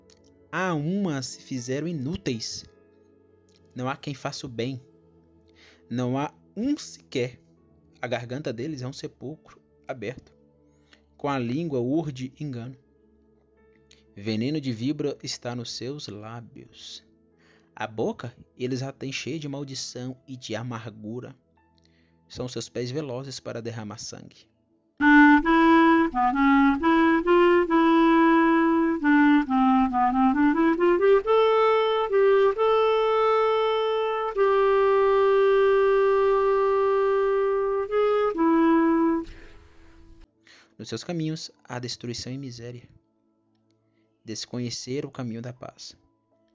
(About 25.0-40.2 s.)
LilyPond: \new Staff \with { instrumentName = "clarinet" } { \time 4/4 \tempo 4 = 135 d'4 e'4. b8 cis'4 | e'4 f'4 e'2~ | e'4 d'4 c'4 b8 c'8 | d'8 e'8 f'8 g'8 a'2 |
g'4 a'2.~ | a'4 g'2.~ | g'1~ | g'4 gis'4 e'2 | }